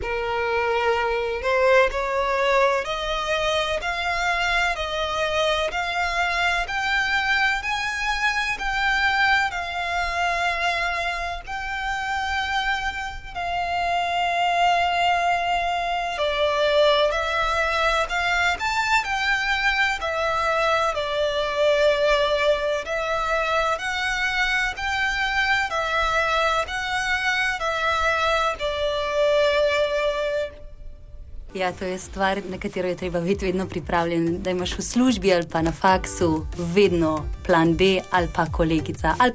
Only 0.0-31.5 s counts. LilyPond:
\new Staff \with { instrumentName = "violin" } { \time 4/4 \tempo 4 = 63 ais'4. c''8 cis''4 dis''4 | f''4 dis''4 f''4 g''4 | gis''4 g''4 f''2 | g''2 f''2~ |
f''4 d''4 e''4 f''8 a''8 | g''4 e''4 d''2 | e''4 fis''4 g''4 e''4 | fis''4 e''4 d''2 | }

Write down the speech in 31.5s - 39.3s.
Ja, to je stvar, na katero je treba biti vedno pripravljen. Da imaš v službi ali pa na faksu vedno plan B, ali pa kolegica, ali